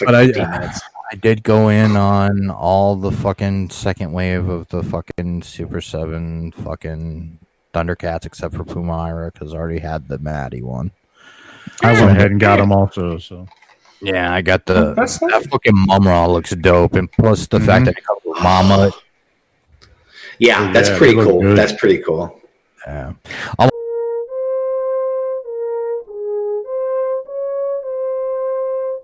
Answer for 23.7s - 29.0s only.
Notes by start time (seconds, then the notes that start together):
23.70 A#4
24.28 C5
25.44 A#4
26.07 G#4
26.64 C5
27.25 C#5
27.82 C5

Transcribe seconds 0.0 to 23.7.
But I- 15 minutes. I did go in on all the fucking second wave of the fucking Super Seven fucking Thundercats except for Pumyra because I already had the Maddie one. I went ahead and got him also. So Yeah, I got the That's that fucking Mumm-Ra looks dope, and plus the fact Mhm. that it comes with Mama. Yeah, Oh, that's yeah, pretty cool. good. That's pretty cool. Yeah. I'm